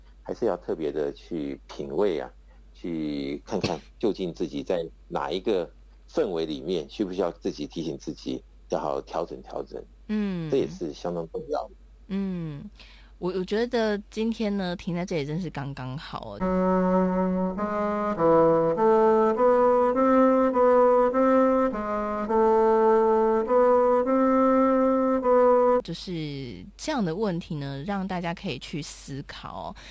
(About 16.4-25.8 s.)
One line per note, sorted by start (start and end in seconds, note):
16.40 17.53 F#3
17.57 18.15 G#3
18.16 18.75 E3
18.76 19.34 A3
19.35 19.94 B3
19.94 20.52 C4
20.52 21.11 B3
21.12 21.70 C4
21.72 22.27 G#3
22.27 23.45 A3
23.46 24.04 B3
24.04 25.21 C4
25.21 25.80 B3